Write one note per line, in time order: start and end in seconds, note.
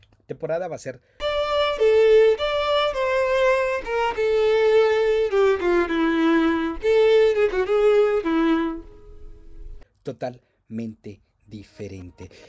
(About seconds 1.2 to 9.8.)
1.20 1.79 D5
1.79 2.37 A4
2.38 2.93 D5
2.93 3.81 C5
3.85 4.14 A#4
4.15 5.30 A4
5.30 5.59 G4
5.60 5.88 F4
5.88 6.76 E4
6.82 7.34 A4
7.34 7.49 G#4
7.52 7.66 F#4
7.66 8.23 G#4
8.23 8.82 E4